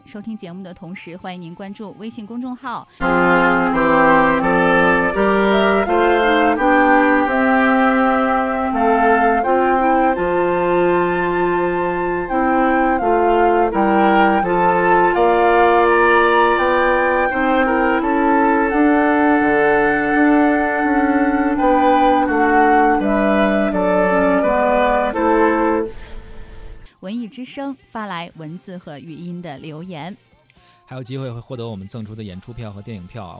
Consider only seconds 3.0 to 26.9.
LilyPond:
<<
  \new Staff \with { instrumentName = "flute" } { \time 4/4 \tempo 4 = 84 gis'4 c''4 d''4. e''8 | f''4 g''4 e''2 | f''4 g''4 a''2~ | a''4 g''4 f''4 g''4 |
a''4 f''4 ais''4 g''4~ | g''4 a''4 fis''2~ | fis''2 g''4 fis''4 | e''4 d''2 c''4 | }
  \new Staff \with { instrumentName = "oboe" } { \time 4/4 f'4 g'4 a'4 ais'4 | c''4 g'2. | a'4 c''2.~ | c''2. ais'4 |
a'4 d''2. | c''8 ais'8 a'2.~ | a'2 b'4 fis'4 | b'4 a'4 b'4 a'4 | }
  \new Staff \with { instrumentName = "clarinet" } { \time 4/4 c'2. g'4 | f'8 dis'8 d'4 c'2~ | c'4 f'8 e'8 f'2~ | f'4 e'4 f'4 e'4 |
f'1 | dis'8 e'4. d'2~ | d'1~ | d'4. cis'8 b4 e'4 | }
  \new Staff \with { instrumentName = "bassoon" } { \time 4/4 f4 e4 f4 g4 | a4 b4 c'2 | a4 c'4 f2~ | f4 c'4 a4 g4 |
f4 ais2 b4 | c'4 cis'4 d'4 d4 | d'4 cis'4 b4 a4 | g4 fis4 gis4 a4 | }
>>